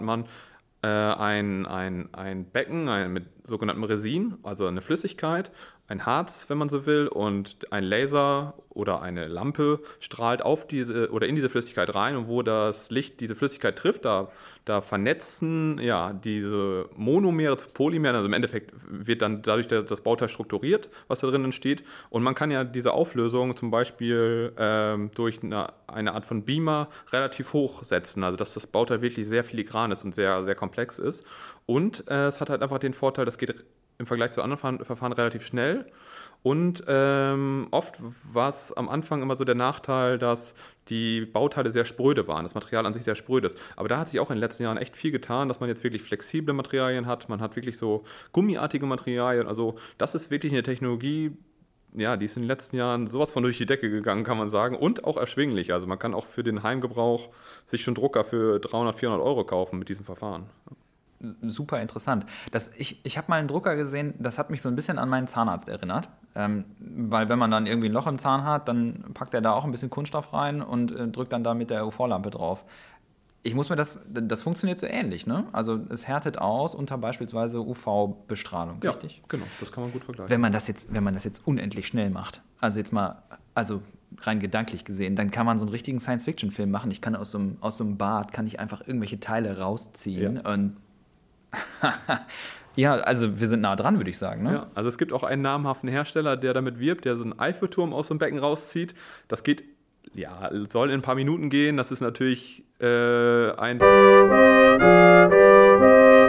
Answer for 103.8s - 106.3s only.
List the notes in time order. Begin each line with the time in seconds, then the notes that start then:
103.80 G3 G4 B4 D5
104.27 C4 C5 D#5
104.78 F3 G#4 D5 F5
105.29 G3 G4 B4 D5
105.78 C4 C5 D#5